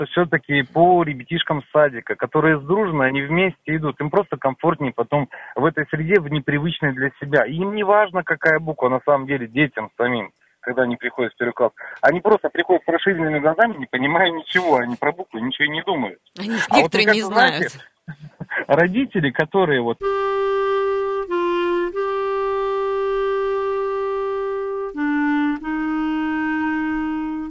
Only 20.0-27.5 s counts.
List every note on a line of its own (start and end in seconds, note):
20.01 21.28 G4
21.28 21.91 F4
21.92 24.94 G4
24.94 25.58 D4
25.60 27.50 D#4